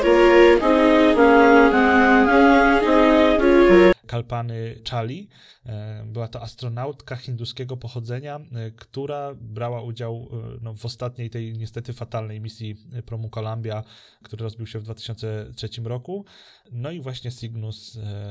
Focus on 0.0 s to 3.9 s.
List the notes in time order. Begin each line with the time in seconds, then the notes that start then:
0.00 A#3 F4 A#4 C#5
0.59 C4 D#4 G#4 D#5
1.14 A#3 C#4 F5
1.71 G#3 C4 F#5
2.25 C#4 F5
2.81 C4 D#4 D#5
3.36 C#4 F4 C#5
3.68 F#3 A#4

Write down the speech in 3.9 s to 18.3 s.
Kalpany Chali. Była to astronautka hinduskiego pochodzenia, która brała udział no, w ostatniej tej niestety fatalnej misji promu Columbia, który rozbił się w 2003 roku. No i właśnie Cygnus